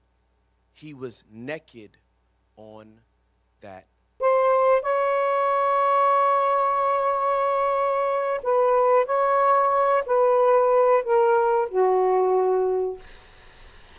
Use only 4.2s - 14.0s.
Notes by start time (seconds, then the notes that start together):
4.20 C5
4.82 C#5
8.42 B4
9.06 C#5
10.05 B4
11.03 A#4
11.68 F#4